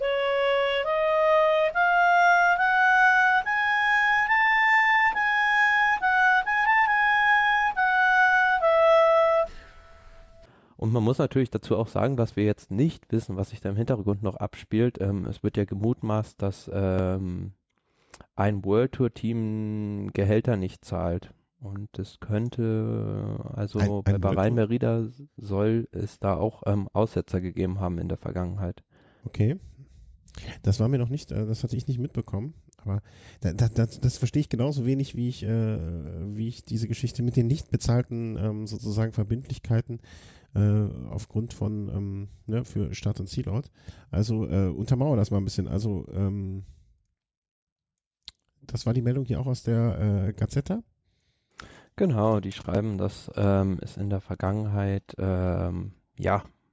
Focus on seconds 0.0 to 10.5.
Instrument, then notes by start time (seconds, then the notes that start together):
clarinet
0.00 C#5
0.84 D#5
1.73 F5
2.57 F#5
3.44 G#5
4.27 A5
5.13 G#5
6.00 F#5
6.45 G#5
6.65 A5
6.86 G#5
7.75 F#5
8.60 E5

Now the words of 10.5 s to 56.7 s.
und man muss natürlich dazu auch sagen, dass wir jetzt nicht wissen, was sich da im Hintergrund noch abspielt. Ähm, es wird ja gemutmaßt, dass ähm, ein World Tour Team Gehälter nicht zahlt. Und es könnte, also ein, bei Bahrain Merida soll es da auch ähm, Aussetzer gegeben haben in der Vergangenheit. Okay. Das war mir noch nicht, äh, das hatte ich nicht mitbekommen. Aber da, da, das, das verstehe ich genauso wenig, wie ich, äh, wie ich diese Geschichte mit den nicht bezahlten ähm, sozusagen Verbindlichkeiten äh, aufgrund von ähm, ne, für Start- und Zielort. Also äh, untermauer das mal ein bisschen. Also ähm, das war die Meldung hier auch aus der äh, Gazetta. Genau, die schreiben, dass ähm, es in der Vergangenheit ähm, ja